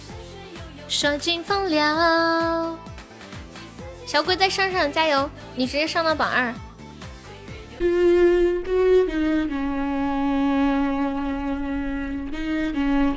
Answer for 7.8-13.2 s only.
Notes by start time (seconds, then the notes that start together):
7.80 F4
8.65 F#4
9.07 D#4
9.49 C#4
12.32 D#4
12.73 C#4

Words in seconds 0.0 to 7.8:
说尽风流。小乌龟再上上，加油！你直接上到榜二。